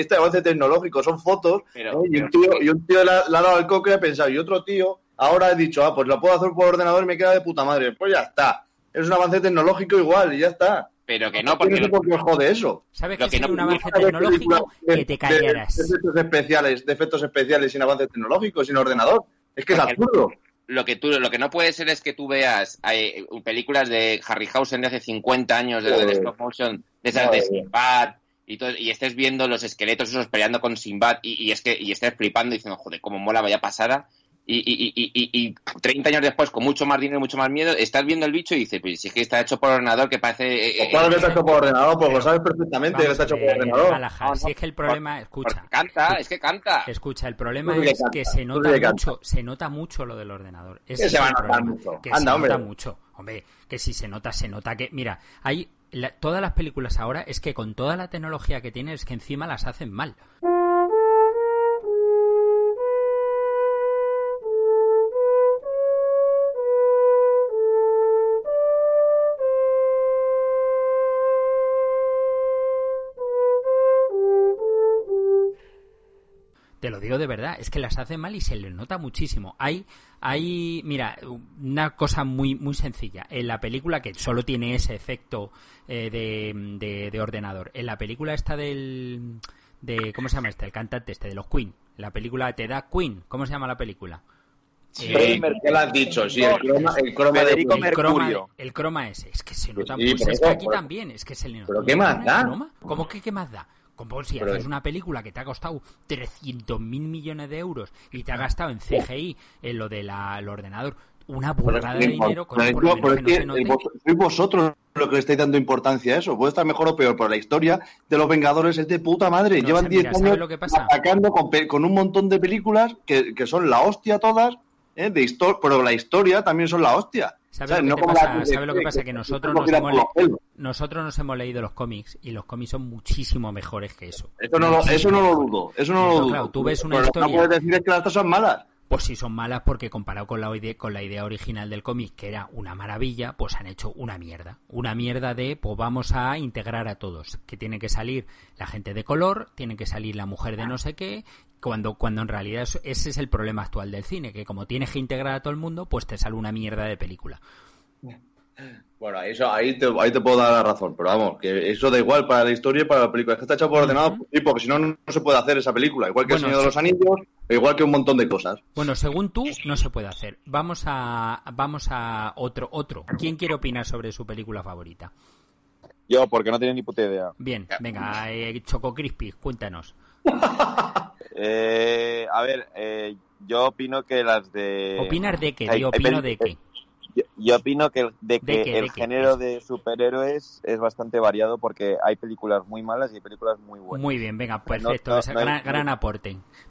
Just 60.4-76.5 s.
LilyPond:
\new Staff \with { instrumentName = "horn" } { \time 4/4 \tempo 4 = 127 f'4 a'4 ais'4 gis'4~ | gis'4 b'2.~ | b'8 a'4. b'4 cis''4~ | cis''4 b'2 a'4~ |
a'4 d''2 c''4~ | c''1~ | c''2. b'4 | c''4 g'4 a'4 g'4 | }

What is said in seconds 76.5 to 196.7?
Te lo digo de verdad, es que las hacen mal y se les nota muchísimo. Hay, hay, mira, una cosa muy, muy sencilla. En la película que solo tiene ese efecto eh, de, de, de ordenador. En la película esta del, de, ¿cómo se llama este? El cantante este de los Queen. La película te da Queen. ¿Cómo se llama la película? Sí, ¿Qué le has dicho? Sí, el croma, el croma de Federico el croma, Mercurio. el croma ese, es que se nota Sí, mucho. Es que aquí también, es que se le nota. ¿Pero qué más el da? croma. ¿Cómo que qué más da? Como si Pero haces es- una película que te ha costado 300 mil millones de euros y te ha gastado en CGI, en lo del ordenador, una burrada de dinero, lo eh, vos- sois vosotros los que le estáis dando importancia a eso. Puede estar mejor o peor, pero la historia de los Vengadores es de puta madre. No, Llevan o sea, 10 mira, ¿sabes años lo que pasa? atacando con, con un montón de películas que, que son la hostia todas, ¿eh? de pero la historia también son la hostia. ¿Sabes ¿Sabes? lo No que, como pasa? la- ¿Sabes lo que pasa? que- nosotros nos, hemos le- nosotros nos hemos leído los cómics y los cómics son muchísimo mejores que eso. Eso no, lo, eso no lo dudo, eso no lo Pero dudo. claro, tú ves una Pero lo que no historia- puedes decir que las otras son malas. Pues si son malas porque comparado con la, idea, con la idea original del cómic, que era una maravilla, pues han hecho una mierda. Una mierda de, pues vamos a integrar a todos. Que tiene que salir la gente de color, tiene que salir la mujer de no sé qué, cuando, cuando en realidad ese es el problema actual del cine, que como tienes que integrar a todo el mundo, pues te sale una mierda de película. Bueno, eso, ahí, te, ahí te puedo dar la razón, pero vamos, que eso da igual para la historia y para la película. Es que está hecho por ordenado, sí, porque si no, no se puede hacer esa película. Igual que Bueno, El Señor de los Anillos, igual que un montón de cosas. Bueno, según tú, no se puede hacer. Vamos a, vamos a otro, otro. ¿Quién quiere opinar sobre su película favorita? Yo, porque no tenía ni puta idea. Bien, venga, eh, Choco Crispy, cuéntanos. Eh, a ver, eh, yo opino que las de... ¿Opinar de qué? hay opino de qué. Yo, yo opino que, el- de que ¿De qué? el ¿De qué? género de superhéroes es bastante variado porque hay películas muy malas y hay películas muy buenas. Muy bien, venga, perfecto. No, no, hay- gran aporte.